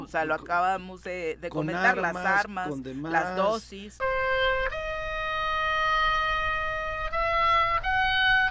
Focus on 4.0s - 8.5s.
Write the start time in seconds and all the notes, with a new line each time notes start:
4.00 C5
4.71 D#5
7.11 E5
7.82 F#5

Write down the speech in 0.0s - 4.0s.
O sea, lo acabamos de, comentar, las armas, las dosis.